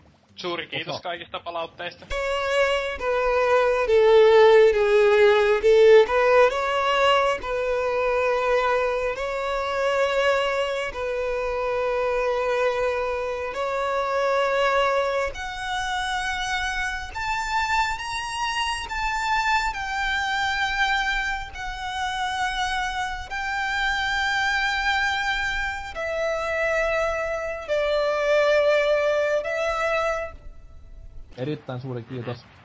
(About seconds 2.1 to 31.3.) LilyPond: \new Staff \with { instrumentName = "violin" } { \time 4/4 \tempo 4 = 68 cis''4 b'4 a'4 gis'4 | a'8 b'8 cis''4 b'2 | cis''2 b'2~ | b'4 cis''2 fis''4~ |
fis''4 a''4 ais''4 a''4 | g''2 fis''2 | g''2. e''4~ | e''4 d''2 e''4 | }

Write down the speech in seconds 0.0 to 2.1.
Suuri kiitos Osa... kaikista palautteista.